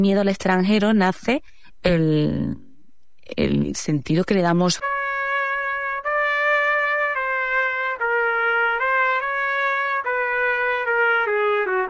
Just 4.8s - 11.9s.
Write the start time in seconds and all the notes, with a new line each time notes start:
4.81 C#5
6.04 D5
7.15 C5
8.00 A#4
8.79 C5
9.20 C#5
10.05 B4
10.86 A#4
11.26 G#4
11.66 F#4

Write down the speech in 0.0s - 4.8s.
miedo al extranjero nace el, el sentido que le damos